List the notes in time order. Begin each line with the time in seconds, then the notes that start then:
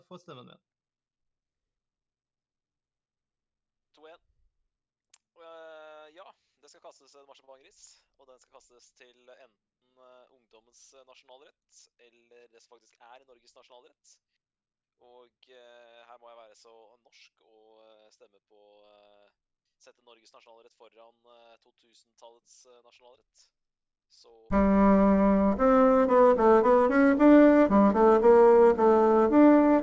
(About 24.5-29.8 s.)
24.51 G3
25.57 C4
26.07 B3
26.37 A3
26.62 B3
26.88 C#4
27.18 D4
27.69 G3
27.93 A3
28.21 A#3
28.76 A3
29.29 D4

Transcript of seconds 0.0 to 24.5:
får stemmen min. 2-1. Uh, ja, det skal kastes en marsipangris, og den skal kastes til enten eh, ungdommens eh, nasjonalrett, eller det som faktisk er Norges nasjonalrett. Og eh, her må jeg være så norsk og eh, stemme på eh, Sette Norges nasjonalrett foran eh, 2000-tallets eh, nasjonalrett. Så